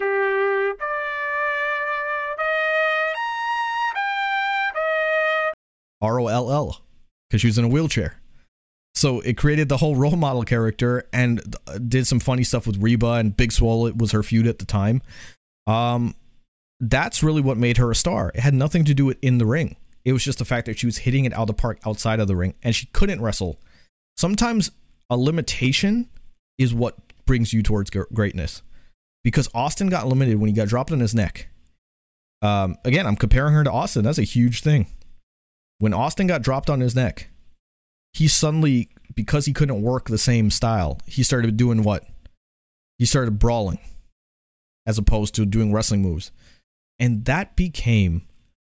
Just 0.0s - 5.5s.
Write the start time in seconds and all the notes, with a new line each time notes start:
0.00 G4
0.80 D5
2.37 D#5
3.14 A#5
3.94 G5
4.74 D#5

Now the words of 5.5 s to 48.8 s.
R O L L because she was in a wheelchair. So it created the whole role model character and uh, did some funny stuff with Reba and Big Swole. It was her feud at the time. Um, that's really what made her a star. It had nothing to do with in the ring. It was just the fact that she was hitting it out of the park outside of the ring and she couldn't wrestle. Sometimes a limitation is what brings you towards greatness because Austin got limited when he got dropped on his neck. Um, again, I'm comparing her to Austin. That's a huge thing when Austin got dropped on his neck, he suddenly, because he couldn't work the same style, he started doing what? He started brawling as opposed to doing wrestling moves. And that became